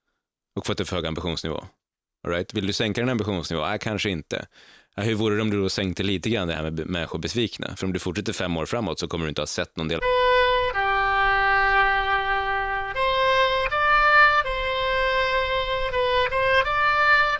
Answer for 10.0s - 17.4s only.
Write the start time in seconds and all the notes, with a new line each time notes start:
10.01 B4
10.73 G4
12.95 C5
13.70 D5
14.44 C5
15.92 B4
16.30 C5
16.64 D5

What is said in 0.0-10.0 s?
och för att du har för hög ambitionsnivå. All right? Vill du sänka din ambitionsnivå? Nej, kanske inte. Hur vore det om du då sänkte lite grann det här med människor besvikna? För om du fortsätter fem år framåt så kommer du inte ha sett någon del